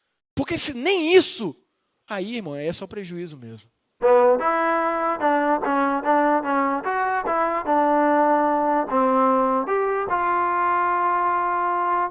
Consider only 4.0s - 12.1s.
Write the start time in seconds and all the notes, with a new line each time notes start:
4.02 B3
4.39 E4
5.19 D4
5.64 C#4
6.03 D4
6.43 C#4
6.84 F#4
7.26 E4
7.65 D4
8.89 C4
9.66 G4
10.09 F4